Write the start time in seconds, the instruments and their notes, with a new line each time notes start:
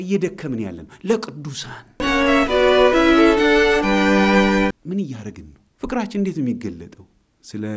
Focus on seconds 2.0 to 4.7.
2.00 cello A#3, viola C#4, violin C#5 F#5
2.26 violin E5
2.46 cello B3, viola F#4, violin B4 D5
2.92 cello C#4, viola E4, violin E5
3.16 violin A4
3.36 viola D4, cello D4, violin F#5
3.82 cello G3, violin B4 G5